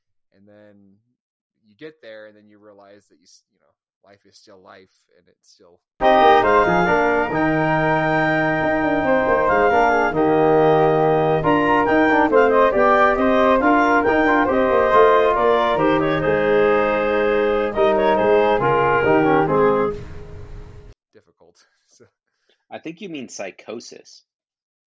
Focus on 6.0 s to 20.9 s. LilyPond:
<<
  \new Staff \with { instrumentName = "clarinet" } { \time 4/4 \tempo 4 = 138 dis''4 f''2 g''4~ | g''1 | f''4. dis''2~ dis''8~ | dis''8 ais''4 g''4 f''8 dis''8 g''8~ |
g''8 dis''4 f''4 g''4 dis''8~ | dis''4. d''4 c''8 cis''8 c''8~ | c''2. dis''8 cis''8 | c''4 ais'2 gis'4 | }
  \new Staff \with { instrumentName = "flute" } { \time 4/4 g'4 c''8 gis'8 ais'2~ | ais'2. c''4~ | c''8 ais'8 gis'8 g'2~ g'8~ | g'8 ais'2 c''4 d''8~ |
d''8 c''4 ais'2 c''8~ | c''4. ais'4. dis'4~ | dis'2. ais'4 | gis'2 g'4 gis'4 | }
  \new Staff \with { instrumentName = "trombone" } { \time 4/4 dis'2 d'4 dis'4~ | dis'1~ | dis'8 d'4 ais2~ ais8~ | ais8 f'4 dis'8 d'8 c'4 g'8~ |
g'4. f'4 dis'8 f'8 g'8~ | g'8 f'2 g'4 gis'8~ | gis'2. dis'4~ | dis'4 f'4 dis'8 cis'8 c'4 | }
  \new Staff \with { instrumentName = "tuba" } { \time 4/4 c'8 ais8 gis8 f8 ais4 dis4~ | dis2 dis'8 d'8 c'8 ais8 | gis8 ais4 dis2~ dis8~ | dis8 d'4 dis'4 a4 b8~ |
b8 c'4 d'4 dis'8 d'8 c'8 | ais8 a4 ais4 dis4 gis8~ | gis2. g4 | gis4 cis4 dis4 gis4 | }
>>